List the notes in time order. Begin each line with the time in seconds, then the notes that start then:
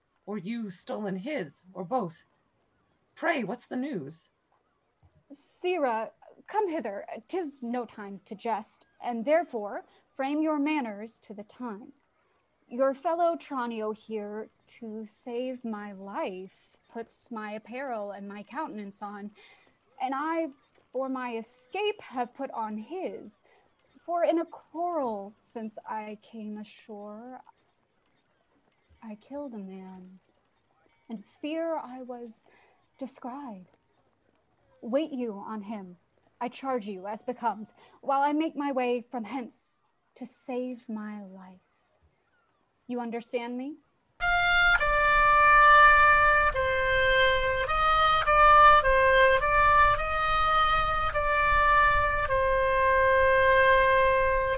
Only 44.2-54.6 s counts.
44.20 F5
44.79 D5
46.54 C5
47.67 D#5
48.25 D5
48.83 C5
49.40 D5
49.97 D#5
51.13 D5
52.28 C5